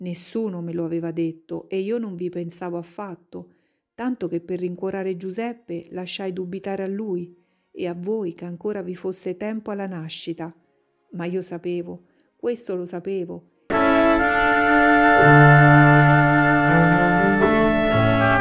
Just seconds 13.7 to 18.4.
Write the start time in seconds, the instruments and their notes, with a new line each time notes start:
13.70 double bass C#4, cello E4, oboe A4, clarinet E5
14.17 double bass D4, cello D4, clarinet F5
15.21 double bass D3
16.68 double bass E3
16.93 double bass F3
17.17 double bass G3
17.39 double bass A3, clarinet E5
17.90 double bass A2, cello C#4
18.19 oboe G4